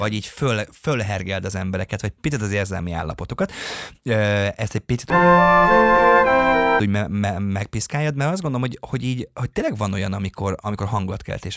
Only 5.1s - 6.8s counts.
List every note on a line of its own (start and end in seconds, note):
5.10 5.66 F3
5.10 6.25 F4
5.10 5.37 C5
5.10 6.25 A5
5.37 5.66 D5
5.66 5.95 A3
5.66 6.53 C5
5.97 6.25 A#3
6.25 6.80 C4
6.25 6.80 E4
6.25 6.80 G5
6.53 6.80 A#4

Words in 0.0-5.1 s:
vagy így föl, fölhergeld az embereket, vagy picit az érzelmi állapotokat. Ezt egy picit